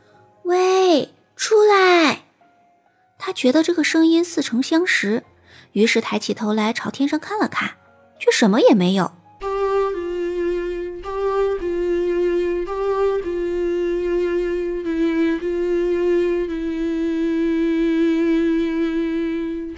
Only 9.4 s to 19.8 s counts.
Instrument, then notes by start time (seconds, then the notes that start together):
viola
9.41 G4
9.93 F4
11.03 G4
11.60 F4
12.66 G4
13.24 F4
14.84 E4
15.40 F4
16.48 E4